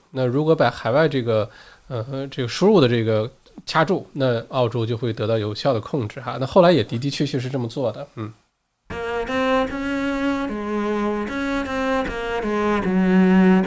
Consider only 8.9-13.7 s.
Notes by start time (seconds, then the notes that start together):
8.90 A#3
9.27 C4
9.70 C#4
10.48 G#3
11.28 C#4
11.66 C4
12.08 A#3
12.42 G#3
12.84 F#3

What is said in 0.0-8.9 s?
那如果把海外这个呃这个输入的这个掐住，那澳洲就会得到有效的控制哈。那后来也的的确确是这么做的，嗯。